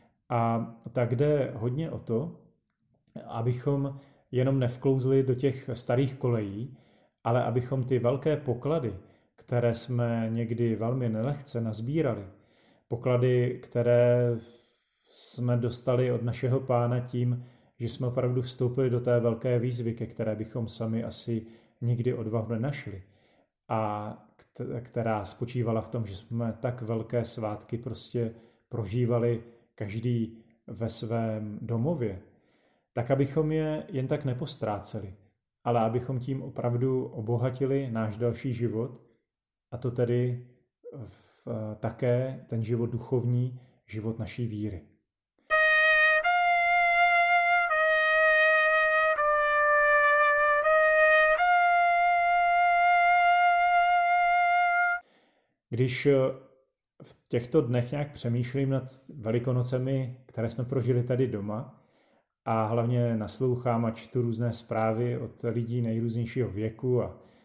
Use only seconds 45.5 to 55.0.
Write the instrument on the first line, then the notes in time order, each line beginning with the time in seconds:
trumpet
45.50 D#5
46.23 F5
47.69 D#5
49.17 D5
50.63 D#5
51.37 F5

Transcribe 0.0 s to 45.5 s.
a tak jde hodně o to, abychom jenom nevklouzli do těch starých kolejí, ale abychom ty velké poklady, které jsme někdy velmi nelehce nazbírali, poklady, které jsme dostali od našeho pána tím, že jsme opravdu vstoupili do té velké výzvy, ke které bychom sami asi nikdy odvahu nenašli a která spočívala v tom, že jsme tak velké svátky prostě prožívali každý ve svém domově, tak abychom je jen tak nepostráceli, ale abychom tím opravdu obohatili náš další život, a to tedy v, také ten život duchovní, život naší víry.